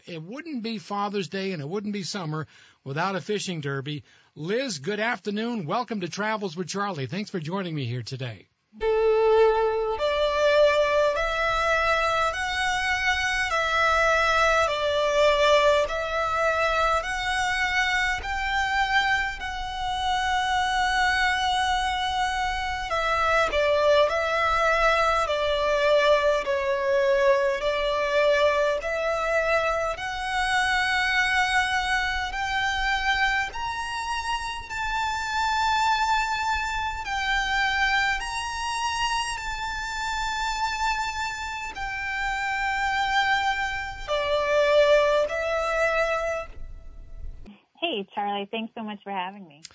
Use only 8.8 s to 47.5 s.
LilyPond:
\new Staff \with { instrumentName = "violin" } { \time 4/4 \tempo 4 = 51 a'4 d''4 e''4 fis''4 | e''4 d''4 e''4 fis''4 | g''4 fis''2. | e''8 d''8 e''4 d''4 cis''4 |
d''4 e''4 fis''2 | g''4 ais''4 a''2 | g''4 ais''4 a''2 | g''2 d''4 e''4 | }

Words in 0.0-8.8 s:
It wouldn't be Father's Day and it wouldn't be summer without a fishing derby. Liz, good afternoon. Welcome to Travels with Charlie. Thanks for joining me here today.